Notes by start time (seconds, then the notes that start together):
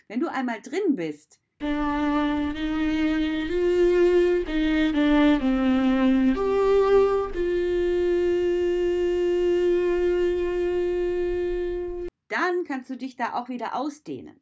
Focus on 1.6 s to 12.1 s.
1.61 D4
2.54 D#4
3.49 F4
4.47 D#4
4.93 D4
5.40 C4
6.35 G4
7.34 F4